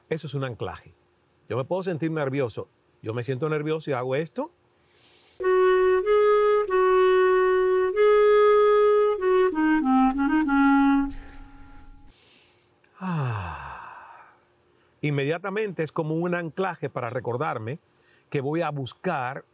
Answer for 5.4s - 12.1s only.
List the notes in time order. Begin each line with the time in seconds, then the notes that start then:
5.40 F#4
6.02 G#4
6.67 F#4
7.93 G#4
9.18 F#4
9.51 D#4
9.81 C4
10.14 C#4
10.27 D#4
10.44 C#4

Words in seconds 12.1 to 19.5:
Ah, inmediatamente es como un anclaje para recordarme que voy a buscar